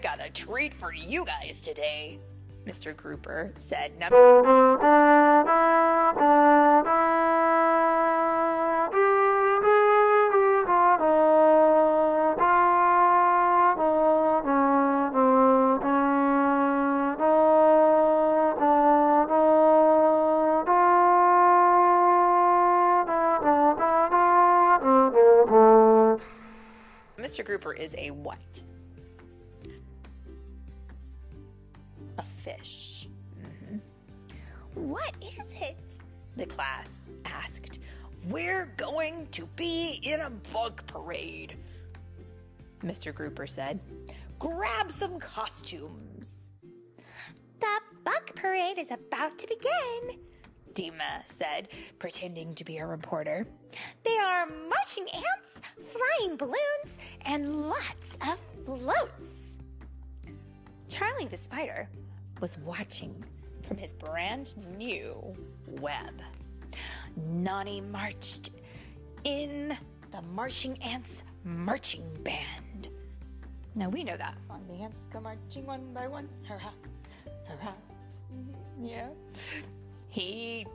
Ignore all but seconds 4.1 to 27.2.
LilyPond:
\new Staff \with { instrumentName = "trombone" } { \time 4/4 \tempo 4 = 87 b8 c'8 d'4 e'4 d'4 | e'2. g'4 | gis'4 g'8 f'8 dis'2 | f'2 dis'4 cis'4 |
c'4 cis'2 dis'4~ | dis'4 d'4 dis'2 | f'2.~ f'8 e'8 | d'8 e'8 f'4 c'8 ais8 a4 | }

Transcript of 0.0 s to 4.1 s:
got a treat for you guys today, Mr. Grouper said. Now,